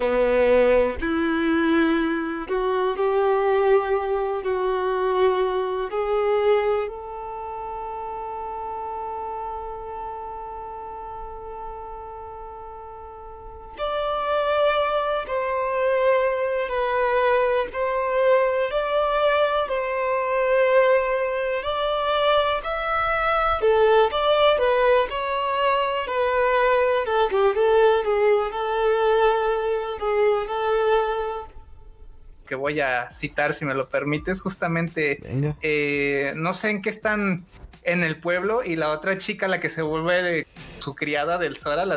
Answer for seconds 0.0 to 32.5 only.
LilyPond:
\new Staff \with { instrumentName = "violin" } { \time 4/4 \tempo 4 = 61 b4 e'4. fis'8 g'4~ | g'8 fis'4. gis'4 a'4~ | a'1~ | a'2 d''4. c''8~ |
c''4 b'4 c''4 d''4 | c''2 d''4 e''4 | a'8 d''8 b'8 cis''4 b'4 a'16 g'16 | a'8 gis'8 a'4. gis'8 a'4 | }